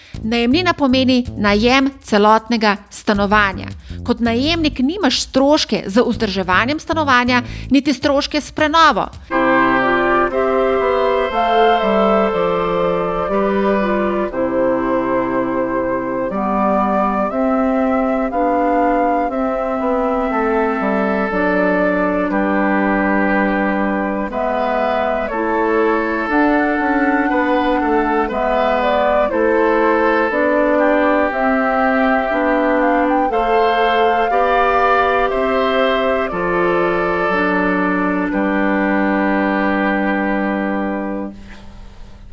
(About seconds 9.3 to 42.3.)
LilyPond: <<
  \new Staff \with { instrumentName = "flute" } { \time 4/4 \tempo 4 = 60 c''8 d''8 e''4 f''8 e''8 d''4~ | d''4 c''2 d''4 | e''4 f''4 e''2 | d''4 b'2 e''4 |
cis''4 fis''2 e''8 d''8 | c''4 d''4 e''4. f''16 g''16 | f''2 e''4 d''4~ | d''4 b'2. | }
  \new Staff \with { instrumentName = "oboe" } { \time 4/4 g'4 c''2. | b'4 g'2.~ | g'2. a'4~ | a'4 g'2 b'4 |
a'2 b'8 a'8 b'4 | a'4. g'2~ g'8 | c''4 d''4 c''4 a'4~ | a'4 g'2. | }
  \new Staff \with { instrumentName = "clarinet" } { \time 4/4 e'8 f'8 g'4 a'2 | g'8 f'8 e'2 b4 | c'4 d'4 c'2 | d'2. b4 |
e'4 d'2 b4 | e'4 d'4 c'4 d'4 | a'4 g'2 f'4 | d'1 | }
  \new Staff \with { instrumentName = "bassoon" } { \time 4/4 c4 c'8 b8 a8 g8 f4 | g4 c2 g4 | c'4 b4 c'8 b8 a8 g8 | fis4 g2 gis4 |
a4 d'8 cis'8 b8 a8 gis4 | a4 b4 c'4 b4 | a4 b4 c'4 f4 | fis4 g2. | }
>>